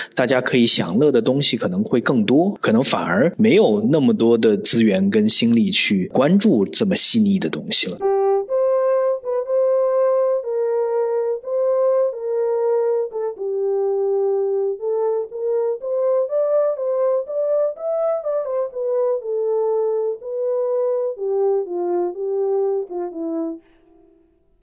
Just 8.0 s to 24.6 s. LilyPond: \new Staff \with { instrumentName = "horn" } { \time 4/4 \tempo 4 = 123 g'4 c''4. b'8 c''4~ | c''4 ais'2 c''4~ | c''8 ais'2 a'8 g'4~ | g'2 a'4 ais'4 |
c''4 d''4 c''4 d''4 | e''4 d''8 c''8 b'4 a'4~ | a'4 b'2 g'4 | f'4 g'4. f'8 e'4 | }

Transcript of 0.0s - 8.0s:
大家可以享乐的东西可能会更多，可能反而没有那么多的资源跟心力去关注这么细腻的东西了。